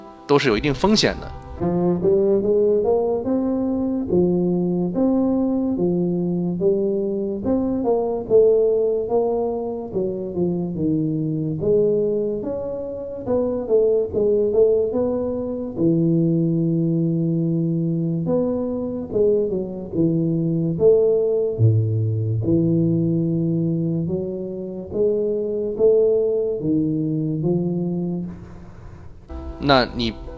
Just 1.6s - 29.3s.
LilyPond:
\new Staff \with { instrumentName = "tuba" } { \time 4/4 \tempo 4 = 72 f8 g8 gis8 ais8 c'4 f4 | c'4 f4 g4 c'8 ais8 | a4 ais4 fis8 f8 dis4 | gis4 cis'4 b8 a8 gis8 a8 |
b4 e2. | b4 gis8 fis8 e4 a4 | a,4 e2 fis4 | gis4 a4 dis4 f4 | }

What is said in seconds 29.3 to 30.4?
那你